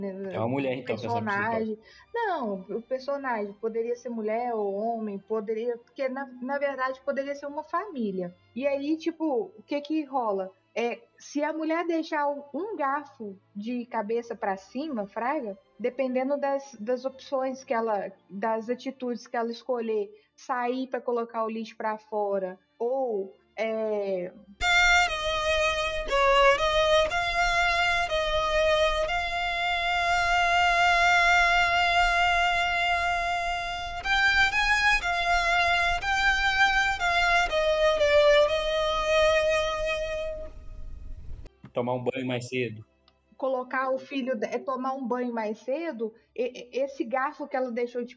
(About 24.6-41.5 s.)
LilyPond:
\new Staff \with { instrumentName = "violin" } { \time 4/4 \tempo 4 = 121 f''4 dis''2 cis''4 | dis''4 f''2 dis''4~ | dis''4 f''2.~ | f''1~ |
f''2. g''4 | gis''4 f''2 g''4~ | g''4 f''4 dis''4 d''4 | dis''1 | }